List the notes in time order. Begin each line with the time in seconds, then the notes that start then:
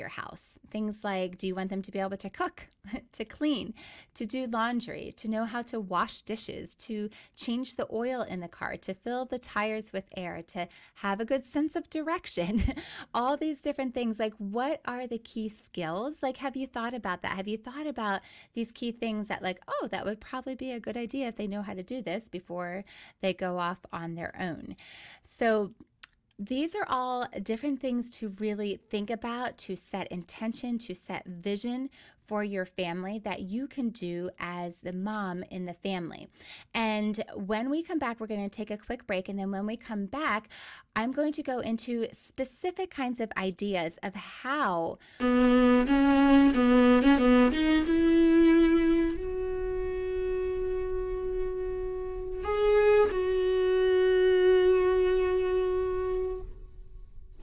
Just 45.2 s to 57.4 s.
45.20 B3
45.87 C#4
46.54 B3
47.02 C#4
47.18 B3
47.51 D#4
47.86 E4
49.16 F#4
52.43 G#4
53.11 F#4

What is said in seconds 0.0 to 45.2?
your house? Things like do you want them to be able to cook, to clean, to do laundry, to know how to wash dishes, to change the oil in the car, to fill the tires with air, to have a good sense of direction? All these different things. Like, what are the key skills? Like, have you thought about that? Have you thought about these key things that, like, oh, that would probably be a good idea if they know how to do this before they go off on their own? So, these are all different things to really think about, to set intention, to set vision for your family that you can do as the mom in the family. And when we come back, we're going to take a quick break. And then when we come back, I'm going to go into specific kinds of ideas of how